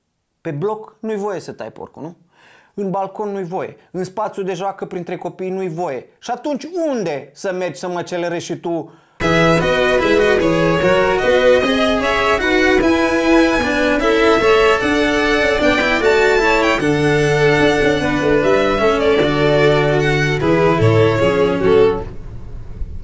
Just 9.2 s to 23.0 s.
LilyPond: <<
  \new Staff \with { instrumentName = "violin" } { \time 4/4 \tempo 4 = 150 e''4 dis''4 e''8 dis''8 cis''4~ | cis''4 dis''2 e''4 | fis''4 gis''2. | e''2 fis''2 |
g''4 a''4. g''8 fis''4~ | fis''2. e''4~ | e''8 d''2~ d''8 fis''4 | b'4 cis''2 a'4 | }
  \new Staff \with { instrumentName = "violin" } { \time 4/4 b'1 | ais'4 b'4 dis''4 cis''4 | b'1 | a'4 cis''4 d''2~ |
d''2 cis''4 a'4~ | a'2 b'2 | a'1 | gis'4 a'4 gis'4 fis'4 | }
  \new Staff \with { instrumentName = "cello" } { \time 4/4 gis'4 fis'4 e'8 fis'8 gis'4 | fis'2 gis'2 | fis'4 e'2 d'4 | e'4 a'2. |
d'8 e'8 fis'4 e'4 d'4~ | d'1 | cis'4 fis'2. | e'2 cis'2 | }
  \new Staff \with { instrumentName = "tuba" } { \time 4/4 e4 b4 gis4 e4 | fis4 b4 c'4 cis'4 | dis'4 e'2 b4 | cis'4 a4 d'4. cis'8 |
b4 a2 d4~ | d4 d'8 cis'8 b8 a8 g4 | a4 d2. | e4 a,4 f4 fis4 | }
>>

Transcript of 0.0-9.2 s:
pe bloc nu-i voie să tai porcul, nu? În balcon nu-i voie, în spațiu de joacă printre copii nu-i voie. Și atunci unde să mergi să măcelerești și tu